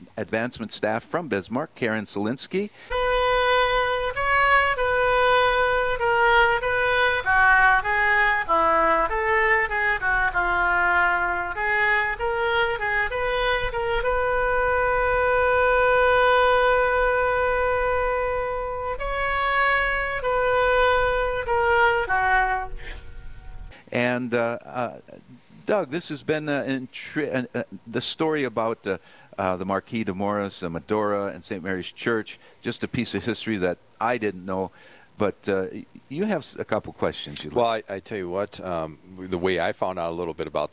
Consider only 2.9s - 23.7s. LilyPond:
\new Staff \with { instrumentName = "oboe" } { \time 4/4 \tempo 4 = 97 b'2 cis''4 b'4~ | b'4 ais'4 b'4 fis'4 | gis'4 e'4 a'4 gis'8 fis'8 | f'2 gis'4 ais'4 |
gis'8 b'4 ais'8 b'2~ | b'1~ | b'2 cis''2 | b'2 ais'4 fis'4 | }